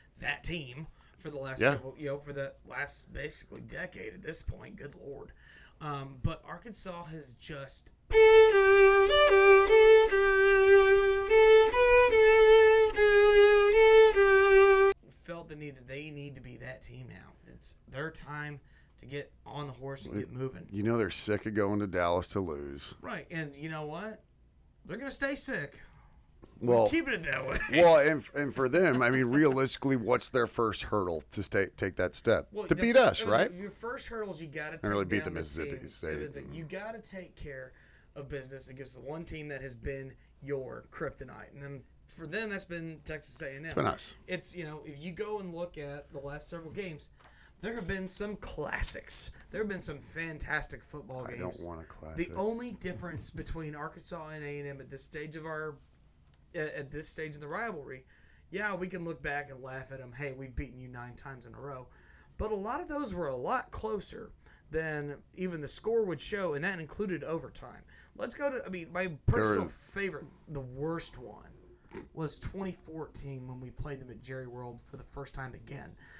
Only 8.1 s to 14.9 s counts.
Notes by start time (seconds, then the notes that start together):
8.12 A4
8.51 G4
9.09 D5
9.28 G4
9.68 A4
10.10 G4
11.29 A4
11.72 B4
12.10 A4
12.95 G#4
13.73 A4
14.14 G4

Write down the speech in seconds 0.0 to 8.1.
that team for the last Yeah. several, you know, for the last basically decade at this point. Good lord, um, but Arkansas has just